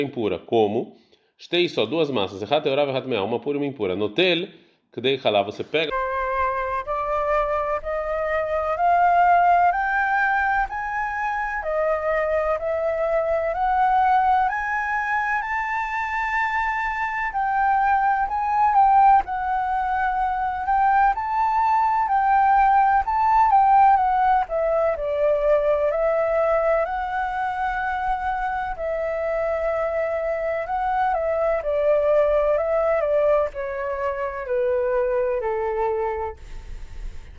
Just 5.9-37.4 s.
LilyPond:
\new Staff \with { instrumentName = "flute" } { \time 4/4 \tempo 4 = 63 c''4 d''4 dis''4 f''4 | g''4 gis''4 dis''4 e''4 | fis''4 gis''4 a''2 | g''4 gis''8 g''8 fis''4. g''8 |
a''4 g''4 a''8 g''8 fis''8 e''8 | d''4 e''4 fis''2 | e''2 fis''8 e''8 d''4 | e''8 d''8 cis''4 b'4 a'4 | }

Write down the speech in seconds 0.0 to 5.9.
a impura. Como? Estei só duas massas, uma pura e uma impura. No tel, que dei halá, você pega